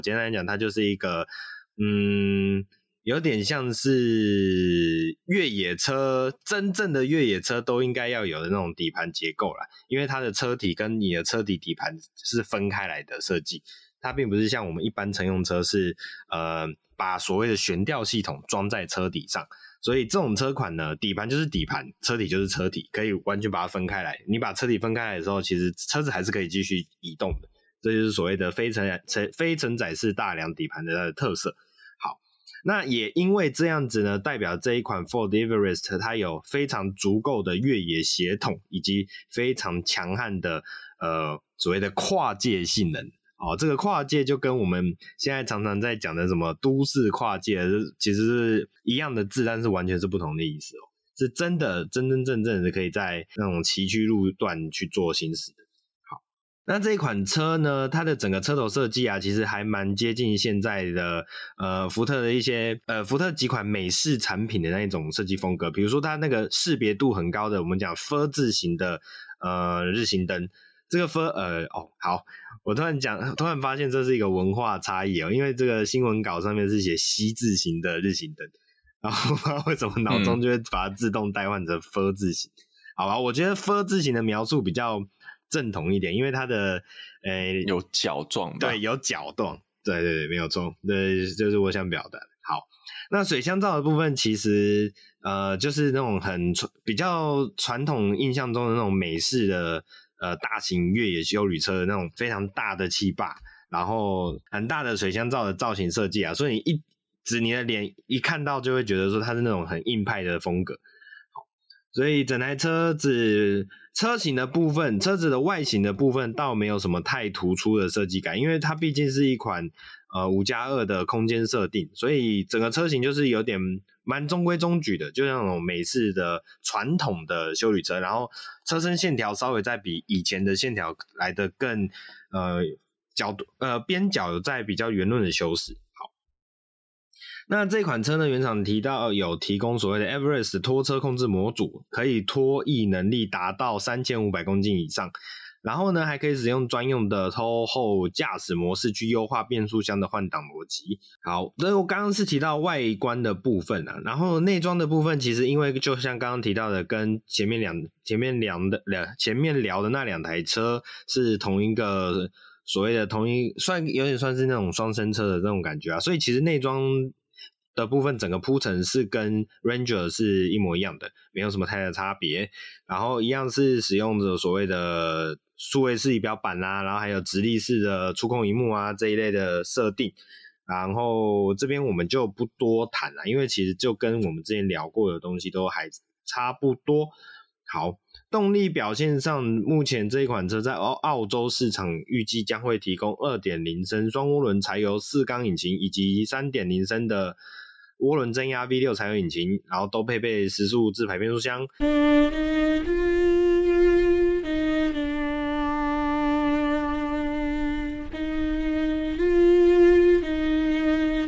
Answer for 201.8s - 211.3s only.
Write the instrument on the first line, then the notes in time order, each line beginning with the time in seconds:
viola
201.80 D4
202.31 D#4
202.85 F4
204.43 D#4
204.93 D4
208.13 D#4
209.18 F4
210.22 D#4